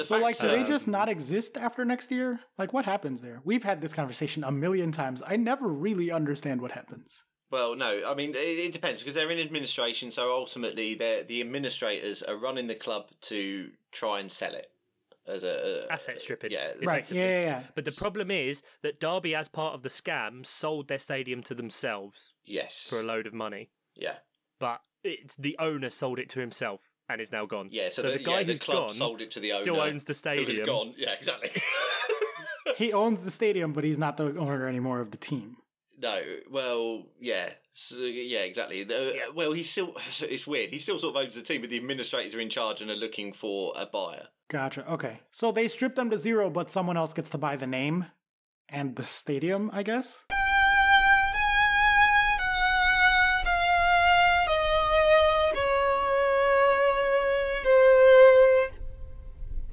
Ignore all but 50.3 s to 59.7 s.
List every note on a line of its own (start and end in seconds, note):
50.30 51.33 G5
51.33 52.39 G#5
52.39 53.44 F#5
53.45 54.47 F5
54.47 55.52 D#5
55.54 57.63 C#5
57.63 58.69 C5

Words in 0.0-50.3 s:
The So, like, do they just not exist after next year? Like, what happens there? We've had this conversation a million times. I never really understand what happens. Well, no, I mean it, it depends because they're in administration. So ultimately, they're the administrators are running the club to try and sell it as a, a Asset stripping. Yeah. Right, yeah, yeah, yeah. But the problem is that Derby, as part of the scam, sold their stadium to themselves Yes. for a load of money. yeah. But it's the owner sold it to himself and is now gone. Yeah. So, the, the, guy yeah, the who's club gone sold it to the owner. still owns the Who stadium. was gone. Yeah, exactly. He owns the stadium, but he's not the owner anymore of the team. no. Well, yeah. So, yeah, exactly. The- Well, he's still. It's weird. He still sort of owns the team, but the administrators are in charge and are looking for a buyer. Gotcha. Okay. So they strip them to zero, but someone else gets to buy the name and the stadium, I guess.